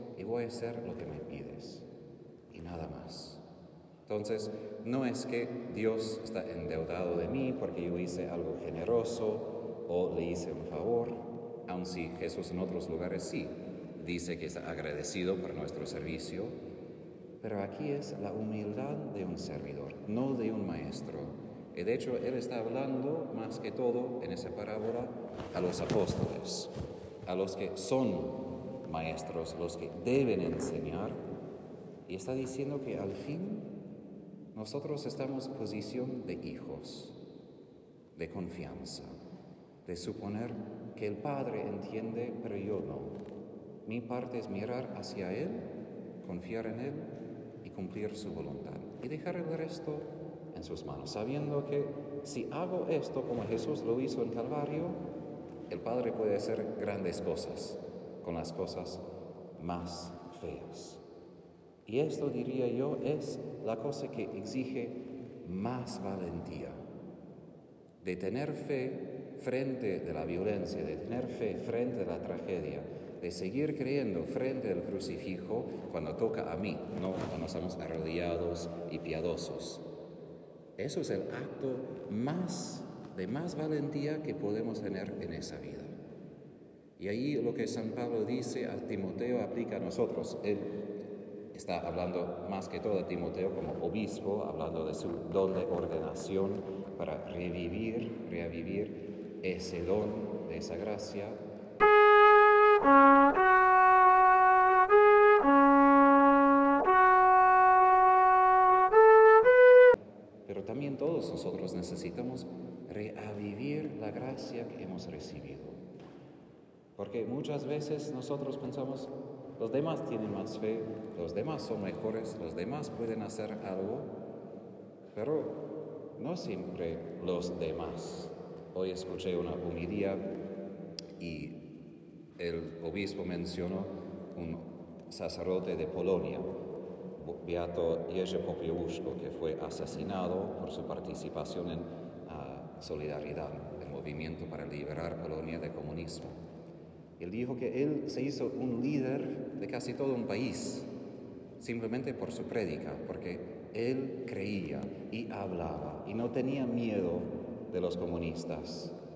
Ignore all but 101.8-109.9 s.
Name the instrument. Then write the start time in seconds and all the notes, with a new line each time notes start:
trombone
101.80 G#4
102.83 C#4
103.35 F#4
104.89 G#4
105.42 C#4
106.85 F#4
108.91 A4
109.43 B4